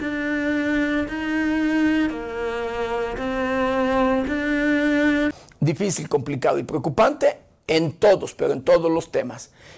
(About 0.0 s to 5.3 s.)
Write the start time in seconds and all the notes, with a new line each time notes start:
0.00 D4
1.08 D#4
2.09 A#3
3.17 C4
4.27 D4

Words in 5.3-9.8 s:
Difícil, complicado y preocupante en todos, pero en todos los temas.